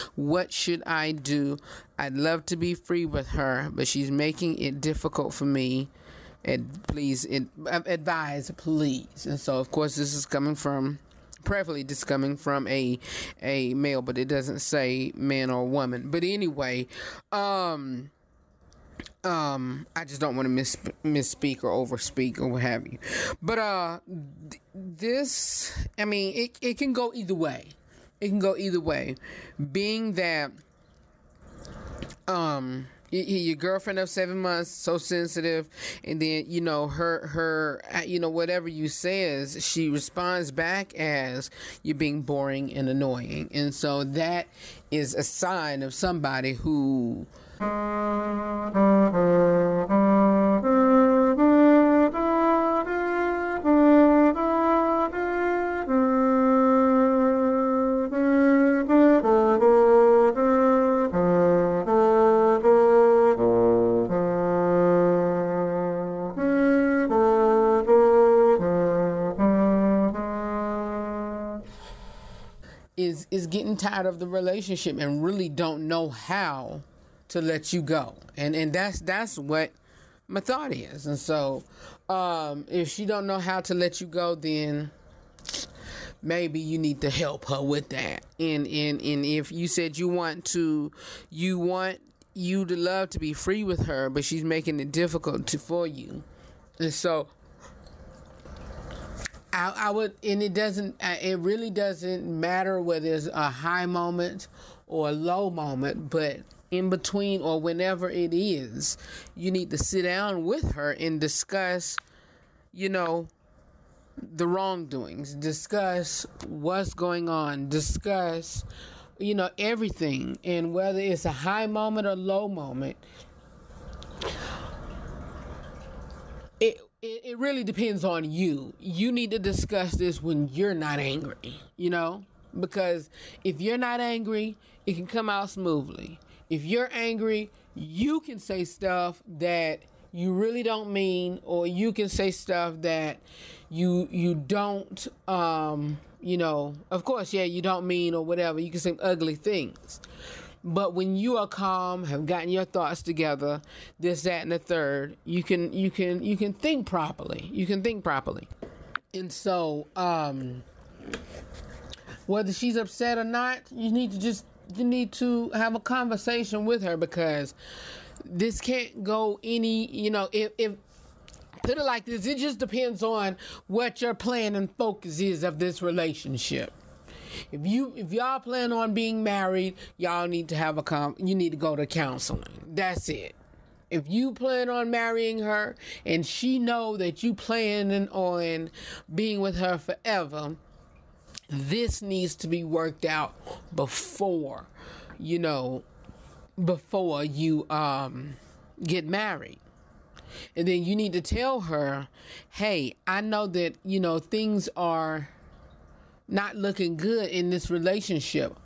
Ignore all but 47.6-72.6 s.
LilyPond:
\new Staff \with { instrumentName = "bassoon" } { \time 4/4 \tempo 4 = 80 gis4. g8 f4 g4 | c'4 d'4 e'4 f'4 | d'4 e'4 f'4 c'4~ | c'2 cis'4 d'8 a8 |
ais4 c'4 f4 a4 | ais4 ais,4 f2~ | f4 cis'4 a4 ais4 | f4 g4 gis2 | }